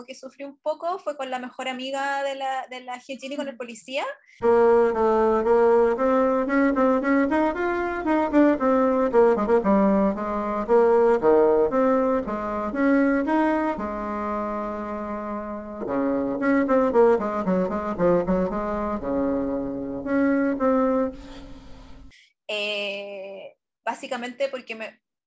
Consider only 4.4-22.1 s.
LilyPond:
\new Staff \with { instrumentName = "bassoon" } { \time 4/4 \tempo 4 = 115 ais4 a4 ais4 c'4 | cis'8 c'8 cis'8 dis'8 f'4 dis'8 d'8 | c'4 ais8 gis16 ais16 g4 gis4 | ais4 dis4 c'4 gis4 |
cis'4 dis'4 gis2~ | gis2 cis4 cis'8 c'8 | ais8 gis8 fis8 gis8 f8 fis8 gis4 | cis2 cis'4 c'4 | }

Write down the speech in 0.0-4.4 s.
que sufrió un poco, fue con la mejor amiga de la, de la Hyejin con el policía.